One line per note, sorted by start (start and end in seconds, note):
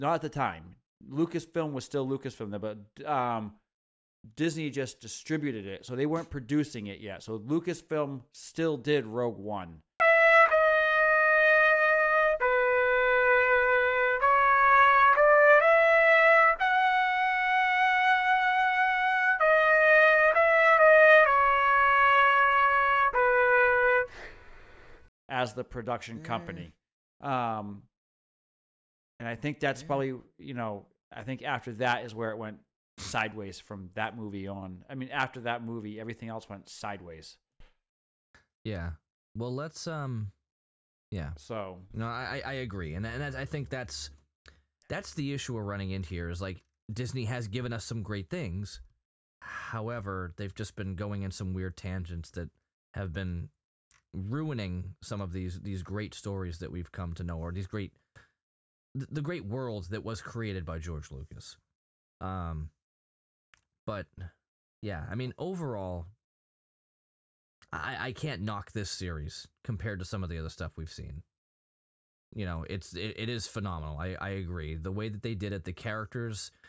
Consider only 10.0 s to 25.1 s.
10.00 10.47 E5
10.50 12.38 D#5
12.40 14.21 B4
14.21 15.14 C#5
15.15 15.60 D5
15.60 16.54 E5
16.59 19.39 F#5
19.39 20.33 D#5
20.34 20.79 E5
20.79 21.25 D#5
21.25 23.12 C#5
23.13 24.07 B4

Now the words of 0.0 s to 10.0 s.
Not at the time. Lucasfilm was still Lucasfilm, but um, Disney just distributed it, so they weren't producing it yet. So Lucasfilm still did Rogue One